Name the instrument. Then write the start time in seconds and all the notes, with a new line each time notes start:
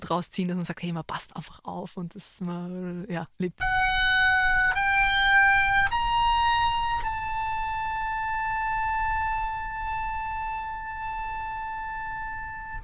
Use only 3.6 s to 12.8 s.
oboe
3.60 F#5
4.74 G5
5.91 A#5
7.03 A5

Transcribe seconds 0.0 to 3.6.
draus ziehen, dass man sagt, hey, man passt einfach auf und das, man ja, lebt